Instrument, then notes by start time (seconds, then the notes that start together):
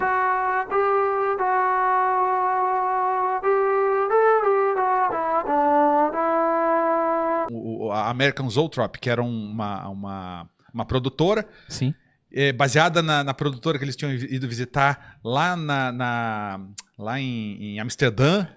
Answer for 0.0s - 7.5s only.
trombone
0.00 F#4
0.70 G4
1.38 F#4
3.42 G4
4.10 A4
4.43 G4
4.76 F#4
5.11 E4
5.47 D4
6.12 E4